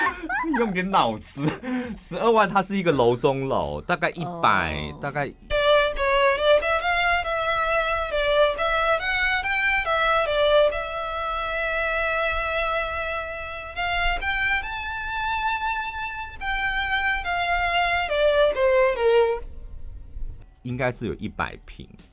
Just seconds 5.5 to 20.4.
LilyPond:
\new Staff \with { instrumentName = "violin" } { \time 4/4 \tempo 4 = 138 d''4 cis''4 d''8 e''8 f''4 | e''2 d''4 e''4 | fis''4 g''4 e''4 d''4 | e''1~ |
e''2. f''4 | g''4 a''2.~ | a''4 g''2 f''4~ | f''4 d''4 c''4 ais'4 | }